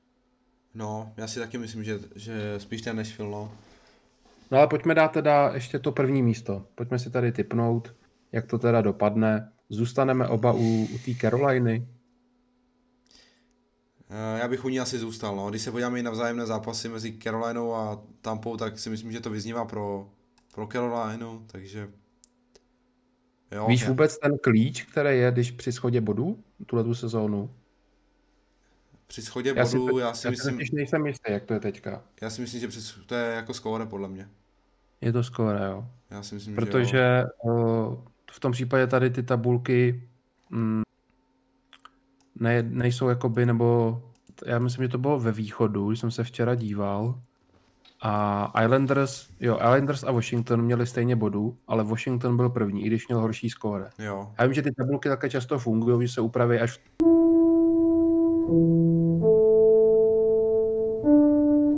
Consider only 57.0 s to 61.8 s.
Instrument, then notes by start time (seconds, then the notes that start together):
tuba
57.00 E4
58.48 E3
59.21 A3
61.03 D4